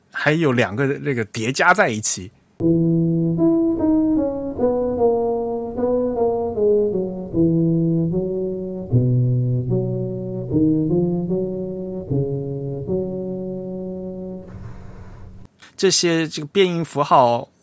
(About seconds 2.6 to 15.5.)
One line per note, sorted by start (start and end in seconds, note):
2.60 3.37 E3
3.37 3.76 E4
3.78 4.16 D#4
4.16 4.56 C#4
4.59 4.97 B3
4.97 5.76 A#3
5.76 6.16 B3
6.16 6.55 A#3
6.55 6.92 G#3
6.92 7.31 F#3
7.33 8.10 E3
8.10 8.89 F#3
8.91 9.69 B2
9.69 10.48 F#3
10.51 10.89 D#3
10.89 11.28 F3
11.28 12.07 F#3
12.10 12.87 C#3
12.87 14.45 F#3